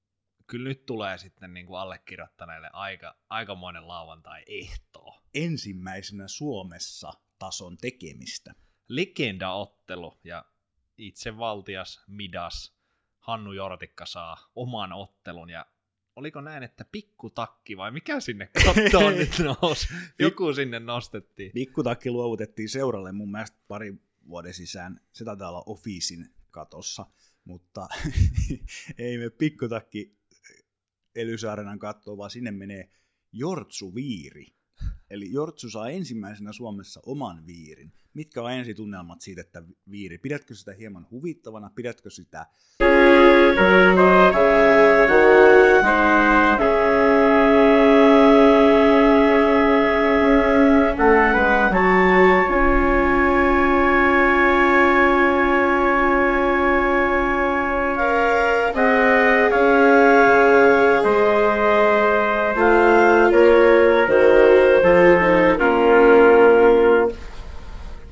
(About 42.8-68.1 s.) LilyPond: <<
  \new Staff \with { instrumentName = "clarinet" } { \time 4/4 \tempo 4 = 79 cis''4. dis''8 e''4 fis''4~ | fis''4 e''2.~ | e''2~ e''8. fis''4 a''16~ | a''8. gis''2.~ gis''16~ |
gis''1 | f''4 fis''4 f''2 | dis''2 f''4 cis''4 | c''2 ais'2 | }
  \new Staff \with { instrumentName = "trumpet" } { \time 4/4 gis'4 ais'8 c''8 cis''2 | c''4 gis'2.~ | gis'2~ gis'8. a'8 b'8 cis''16~ | cis''1~ |
cis''1~ | cis''4 dis''4 cis''2 | c''2. ais'4~ | ais'4 a'4 f'2 | }
  \new Staff \with { instrumentName = "viola" } { \time 4/4 f'4 fis'4 gis'4 fis'4 | dis'4 cis'2.~ | cis'2.~ cis'8. fis'16~ | fis'8. f'2.~ f'16~ |
f'1 | ais'4 gis'2.~ | gis'2 f'2 | fis'4 f'8 dis'8 cis'2 | }
  \new Staff \with { instrumentName = "bassoon" } { \time 4/4 cis'4 fis4 cis4 dis4 | gis4 cis2.~ | cis4.~ cis16 cis'4 a8 gis8 fis16~ | fis8. cis'2.~ cis'16~ |
cis'1~ | cis'4 c'4 cis'4 cis4 | gis2 a4 ais4 | dis4 f4 ais2 | }
>>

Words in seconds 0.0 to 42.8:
kyllä nyt tulee sitten niin kuin allekirjoittaneille aika, aikamoinen lauantai-ehtoo. Ensimmäisenä Suomessa tason tekemistä. Legendaottelu ja itse valtias Midas Hannu Jortikka saa oman ottelun ja oliko näin, että pikkutakki vai mikä sinne kattoon nyt nousi? Joku sinne nostettiin. Pikkutakki luovutettiin seuralle mun mielestä pari vuoden sisään. Se taitaa olla Officein katossa, mutta ei me pikkutakki Elysaarenan kattoon, vaan sinne menee Jortsu Viiri. Eli Jortsu saa ensimmäisenä Suomessa oman viirin. Mitkä on ensitunnelmat siitä, että viiri? Pidätkö sitä hieman huvittavana, pidätkö sitä